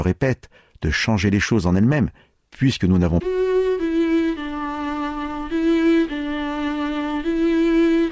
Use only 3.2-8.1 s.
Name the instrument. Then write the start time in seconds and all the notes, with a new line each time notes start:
viola
3.21 F#4
3.79 E4
4.36 D4
5.50 E4
6.08 D4
7.24 E4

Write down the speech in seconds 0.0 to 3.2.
répète, de changer les choses en elles-mêmes, puisque nous n'avons